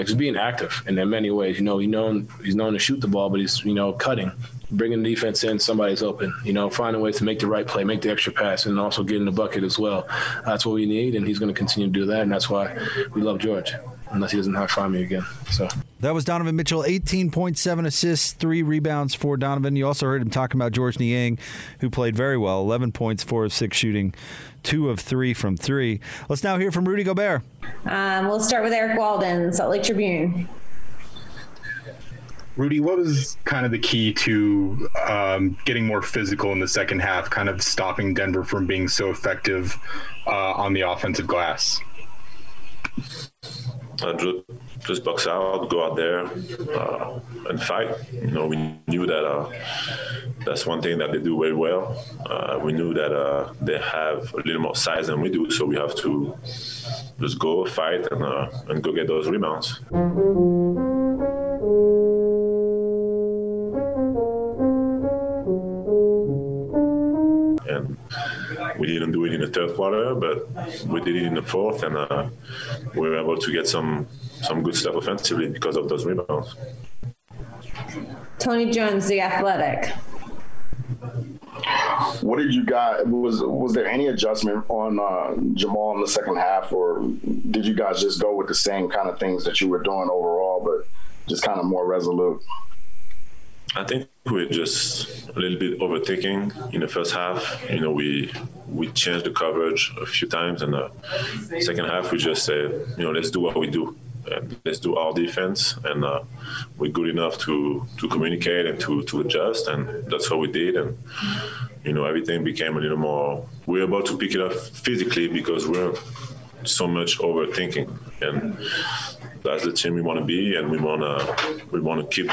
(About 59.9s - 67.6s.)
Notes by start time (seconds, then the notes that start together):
59.93 F3
60.15 G3
60.34 F3
60.75 C4
61.19 C#4
61.60 G#3
63.73 C#4
63.95 C4
64.14 A#3
64.58 C4
65.01 C#4
65.45 F#3
65.85 G#3
66.26 C#3
66.73 D4
67.13 D#4